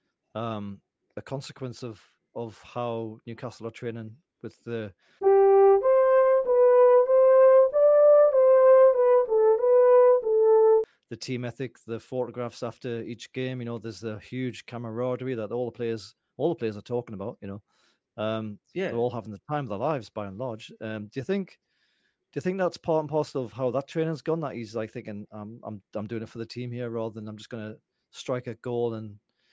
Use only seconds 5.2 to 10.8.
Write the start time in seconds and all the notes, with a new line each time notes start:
5.21 G4
5.81 C5
6.45 B4
7.06 C5
7.72 D5
8.32 C5
8.94 B4
9.27 A4
9.58 B4
10.23 A4